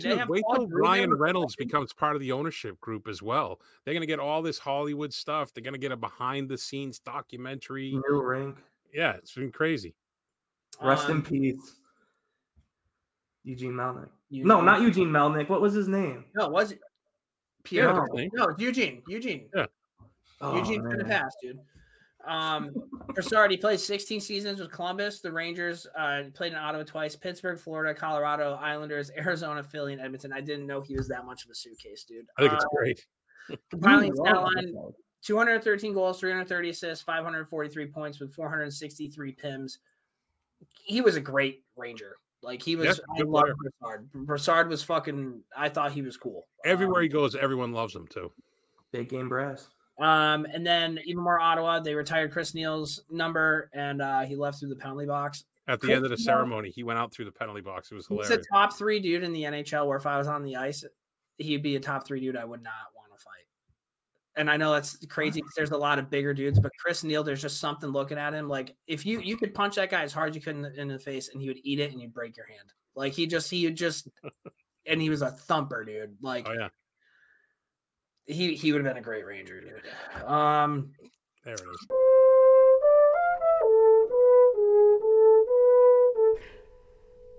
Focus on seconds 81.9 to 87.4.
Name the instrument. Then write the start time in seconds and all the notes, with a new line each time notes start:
horn
81.90 C5
82.81 D5
83.14 F5
83.40 E5
83.61 A4
84.09 B4
84.54 G#4
85.00 A4
85.46 B4
86.15 A4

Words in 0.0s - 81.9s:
they have wait till Ryan. Reynolds becomes part of the ownership group as well. They're gonna get all this Hollywood stuff. They're gonna get a behind the scenes documentary. New rink. Yeah, it's been crazy. Rest in Um, peace. Eugene Melnyk. you- No, not Eugene Melnyk. What was his name? no. Was it Pierre? Yeah, No, that's the it's Eugene. Eugene. Oh, Eugene for the past, dude. Um, Brassard, he played 16 seasons with Columbus, the Rangers. Uh, played in Ottawa twice, Pittsburgh, Florida, Colorado, Islanders, Arizona, Philly, and Edmonton. I didn't know he was that much of a suitcase, dude. I think it's Uh, great. compiling stat line 213 goals, 330 assists, 543 points with 463 pims. He was a great Ranger. Like he was, Yeah, I love player. Brassard. Brassard was fucking. I thought he was cool. Everywhere Um, he goes, everyone loves him too. Big game brass. Um, and then even more Ottawa, they retired Chris Neil's number, and uh, he left through the penalty box. At the Chris end of the Neil- ceremony, he went out through the penalty box. It was hilarious. He's a hilarious. top three dude in the NHL. Where if I was on the ice, he'd be a top three dude. I would not want to fight. And I know that's crazy because there's a lot of bigger dudes, but Chris Neil, there's just something looking at him. Like if you you could punch that guy as hard as you could in the, in the face, and he would eat it, and you'd break your hand. Like he just he would just, and he was a thumper, dude. Like Oh yeah, he he would have been a great Ranger, dude. Um, there it is.